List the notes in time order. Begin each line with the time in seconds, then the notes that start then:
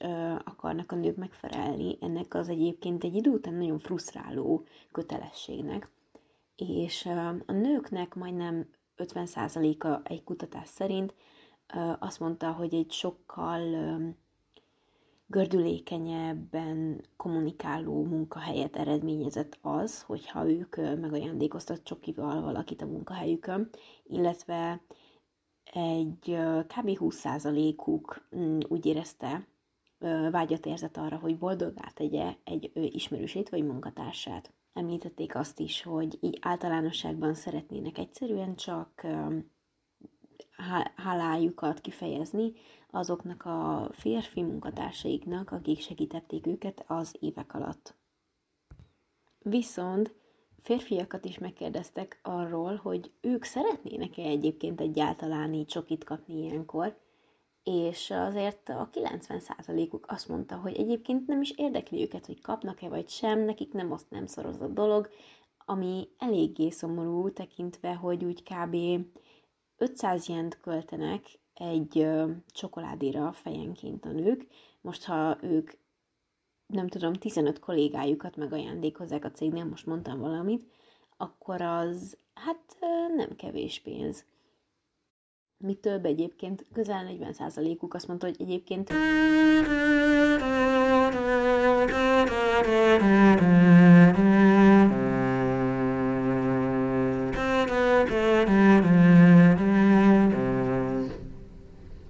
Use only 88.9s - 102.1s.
88.90 D#4
89.65 D4
90.40 C4
91.13 B3
91.91 C4
92.27 A#3
92.65 A3
93.00 G3
93.39 F3
94.14 G3
94.89 C3
97.35 C4
97.68 B3
98.09 A3
98.47 G3
98.82 F3
99.56 G3
100.33 C3